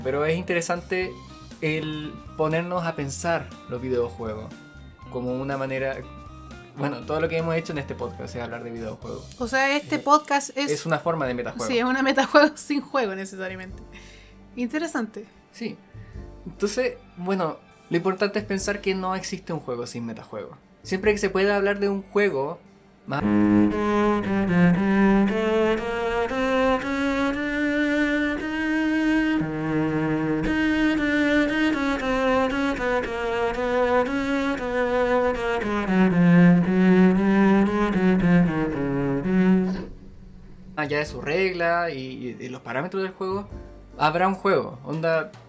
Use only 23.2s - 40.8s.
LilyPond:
\new Staff \with { instrumentName = "cello" } { \time 4/4 \tempo 4 = 116 gis,4 gis4 g8 f8 g4 | a4 ais4 c'4 cis'4 | d'2 dis'2 | dis2 dis'4 d'4 |
dis'8 cis'8 c'4 cis'8 b8 ais4 | b4 cis'4 b4. ais8 | gis8 fis8 f4 fis4 g4 | gis8 fis8 f8 dis8 cis4 fis4 | }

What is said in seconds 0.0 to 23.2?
pero es interesante el ponernos a pensar los videojuegos como una manera. Bueno, todo lo que hemos hecho en este podcast es hablar de videojuegos. O sea, este podcast es, Es una forma de metajuego. sí, es una metajuego sin juego necesariamente. Interesante. Sí. Entonces, bueno, lo importante es pensar que no existe un juego sin metajuego. Siempre que se pueda hablar de un juego, más